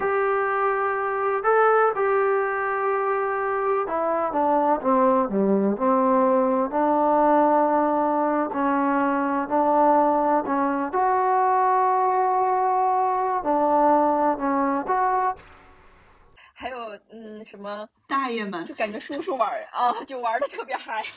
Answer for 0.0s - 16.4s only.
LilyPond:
\new Staff \with { instrumentName = "trombone" } { \time 4/4 \tempo 4 = 125 g'2. a'4 | g'1 | e'4 d'4 c'4 g4 | c'2 d'2~ |
d'4.~ d'16 cis'2 d'16~ | d'4.~ d'16 cis'4 fis'4~ fis'16~ | fis'1 | d'2 cis'4 fis'4 | }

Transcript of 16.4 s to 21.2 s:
还有嗯，什么大爷们，就感觉叔叔玩啊，就玩的特别嗨，